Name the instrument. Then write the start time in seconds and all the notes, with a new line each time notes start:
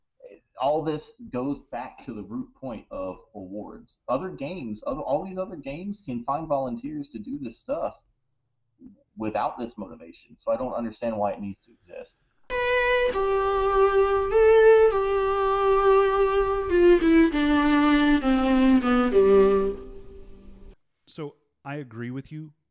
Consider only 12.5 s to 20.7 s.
viola
12.50 B4
13.13 G4
14.31 A4
14.91 G4
16.69 F4
17.01 E4
17.32 D4
18.21 C4
18.81 B3
19.11 G3